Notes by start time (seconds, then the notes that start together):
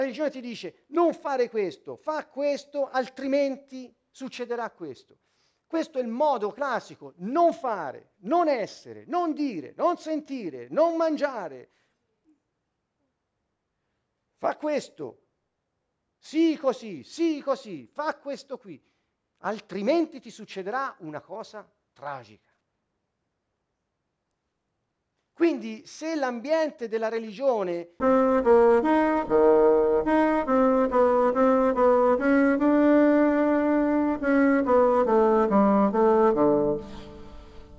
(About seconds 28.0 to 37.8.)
28.00 C4
28.43 A#3
28.82 D#4
29.28 D#3
30.04 D#4
30.46 C4
30.90 B3
31.33 C4
31.74 B3
32.18 C#4
32.58 D4
34.20 C#4
34.65 B3
35.05 A3
35.49 G3
35.91 A3
36.34 D3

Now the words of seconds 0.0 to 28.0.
religione ti dice non fare questo, fa questo, altrimenti succederà questo. Questo è il modo classico, non fare, non essere, non dire, non sentire, non mangiare. Fa questo, sì così, sì così, fa questo qui, altrimenti ti succederà una cosa tragica. Quindi se l'ambiente della religione